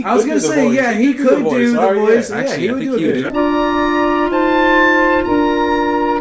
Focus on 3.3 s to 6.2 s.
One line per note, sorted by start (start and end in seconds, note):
3.30 4.26 D4
3.30 6.21 F4
3.30 4.29 D5
3.30 4.30 A#5
4.26 5.23 D#4
4.26 5.24 C5
4.26 5.24 A5
5.24 6.21 D4
5.24 6.21 A#4
5.24 6.20 A#5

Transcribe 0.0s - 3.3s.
Couldn't. I was gonna do the say, voice. yeah, he could could do the Oh, yeah. voice. Yeah, Actually, he I would think do a he good would.